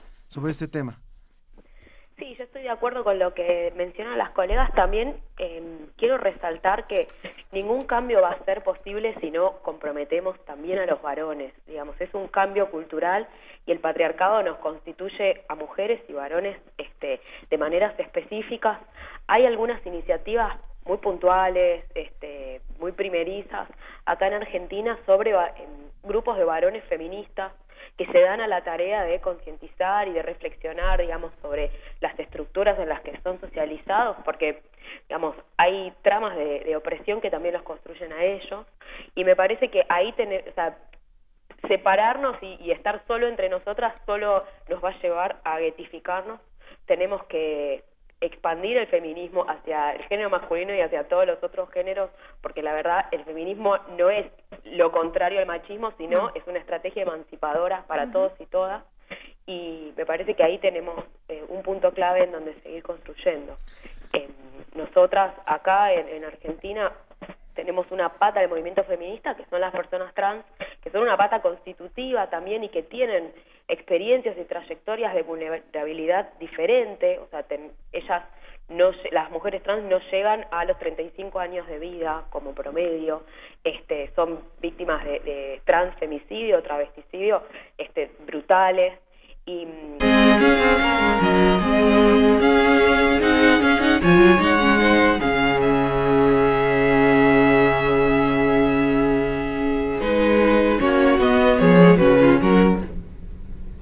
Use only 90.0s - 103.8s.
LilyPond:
<<
  \new Staff \with { instrumentName = "violin" } { \time 4/4 \tempo 4 = 150 dis''4 f''2 dis''4~ | dis''2 f''2 | fis''4 f''8 fis''8 gis''4 fis''4~ | fis''4 f''4 e''2~ |
e''1~ | e''1~ | e''4 b'2 cis''4 | dis''4 cis''4 b'4 ais'4 | }
  \new Staff \with { instrumentName = "violin" } { \time 4/4 gis'2 ais'2 | gis'1~ | gis'2 cis''2 | c''4 gis'2.~ |
gis'1~ | gis'1~ | gis'2. fis'4~ | fis'4 gis'4 fis'8 f'8 fis'4 | }
  \new Staff \with { instrumentName = "viola" } { \time 4/4 c'4 cis'2. | c'2 cis'2 | dis'4 cis'8 dis'8 f'4 dis'8 cis'8 | dis'4 cis'2.~ |
cis'1~ | cis'1~ | cis'4 dis'2 cis'4 | b4. gis8 cis'2 | }
  \new Staff \with { instrumentName = "cello" } { \time 4/4 gis4 cis'8 c'8 ais8 gis8 fis4 | gis2 cis'2 | c'4 cis'4 f8 fis8 gis4~ | gis4 cis2.~ |
cis1~ | cis1~ | cis4 gis2 ais4 | b4 f4 cis4 fis4 | }
>>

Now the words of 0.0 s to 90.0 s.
sobre este tema. Sí, yo estoy de acuerdo con lo que mencionan las colegas. También eh, quiero resaltar que ningún cambio va a ser posible si no comprometemos también a los varones. Digamos, es un cambio cultural y el patriarcado nos constituye a mujeres y varones este, de maneras específicas. Hay algunas iniciativas muy puntuales, este, muy primerizas acá en Argentina sobre grupos de varones feministas que se dan a la tarea de concientizar y de reflexionar, digamos, sobre las estructuras en las que son socializados, porque, digamos, hay tramas de, opresión que también los construyen a ellos, y me parece que ahí tener, o sea, separarnos y, y estar solo entre nosotras solo nos va a llevar a guetificarnos, tenemos que expandir el feminismo hacia el género masculino y hacia todos los otros géneros, porque la verdad el feminismo no es lo contrario al machismo, sino es una estrategia emancipadora para todos y todas. Y me parece que ahí tenemos eh, un punto clave en donde seguir construyendo. nosotras acá en Argentina tenemos una pata del movimiento feminista, que son las personas trans, que son una pata constitutiva también y que tienen experiencias y trayectorias de vulnerabilidad diferente, o sea, ellas no las mujeres trans no llegan a los 35 años de vida como promedio, este son víctimas de, de transfemicidio, travesticidio, este brutales y